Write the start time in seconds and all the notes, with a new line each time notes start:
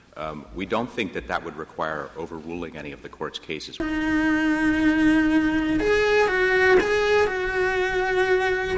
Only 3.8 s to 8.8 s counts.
3.80 D#4
5.79 G#4
6.28 F#4
6.80 G#4
7.27 F#4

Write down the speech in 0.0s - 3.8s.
Um, we don't think that that would require overruling any of the Court's cases.